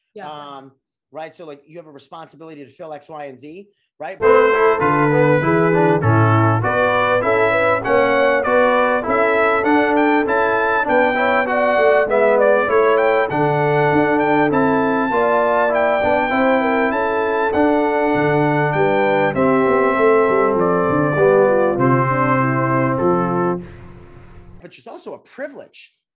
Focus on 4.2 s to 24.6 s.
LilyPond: <<
  \new Staff \with { instrumentName = "trumpet" } { \time 4/4 \tempo 4 = 99 c''4 b'2 a'4 | d''4 e''4 fis''4 d''4 | e''4 fis''8 g''8 a''4 g''4 | fis''4 e''8 d''8 cis''8 g''8 fis''4~ |
fis''8 g''8 a''2 g''4~ | g''4 a''4 fis''2 | g''4 e''2 d''4~ | d''4 c''2 a'4 | }
  \new Staff \with { instrumentName = "horn" } { \time 4/4 b'8 a'4. gis'4 e'4 | b'4 a'8 b'8 cis''4 b'4 | a'2. b'8 cis''8 | d''4 e''8 d''8 cis''4 a'4~ |
a'2 d''2 | c''8 ais'8 a'2. | b'4 g'4 a'2 | g'8 f'4 d'8 e'4 f'4 | }
  \new Staff \with { instrumentName = "trombone" } { \time 4/4 c'8 e'8 f'8 b8 e'8 d'8 cis'4 | fis'4 e'4 cis'4 fis'4 | e'4 d'4 e'4 d'8 e'8 | fis'4 b4 e'4 d'4~ |
d'4 e'4 f'4 e'8 d'8 | e'2 d'2~ | d'4 c'2. | b4 c'2. | }
  \new Staff \with { instrumentName = "tuba" } { \time 4/4 a4 d4 e4 a,4 | b4 cis'4 ais4 b4 | cis'4 d'4 cis'4 b4~ | b8 a8 gis4 a4 d4 |
d'4 c'4 ais4. b8 | c'4 cis'4 d'4 d4 | g4 c'8 b8 a8 g8 f8 d8 | g4 c2 f4 | }
>>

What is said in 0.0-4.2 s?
Yeah. um right? So like you have a responsibility to fill x y and z right?